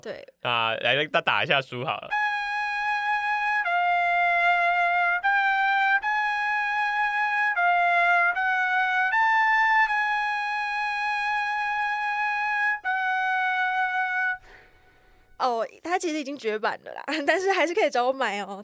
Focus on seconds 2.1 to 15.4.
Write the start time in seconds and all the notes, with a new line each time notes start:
2.10 G#5
3.64 F5
5.22 G5
6.01 G#5
7.55 F5
8.35 F#5
9.12 A5
9.87 G#5
12.83 F#5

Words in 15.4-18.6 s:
哦，它其实已经绝版了啦， 但是还是可以找我买哦。